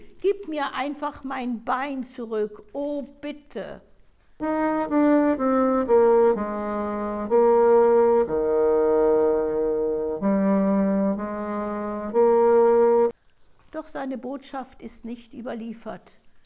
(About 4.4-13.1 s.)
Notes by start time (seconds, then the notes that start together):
4.40 D#4
4.89 D4
5.37 C4
5.87 A#3
6.34 G#3
7.29 A#3
8.27 D#3
10.20 G3
11.16 G#3
12.12 A#3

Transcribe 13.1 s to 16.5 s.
Doch seine Botschaft ist nicht überliefert